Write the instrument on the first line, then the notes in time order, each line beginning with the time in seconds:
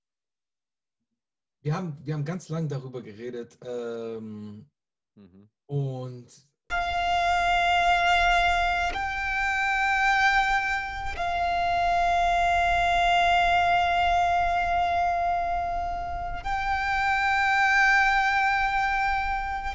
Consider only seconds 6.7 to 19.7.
violin
6.70 F5
8.93 G5
11.16 F5
16.43 G5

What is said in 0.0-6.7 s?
Wir haben, wir haben ganz lang darüber geredet. Ähm, Mhm. Und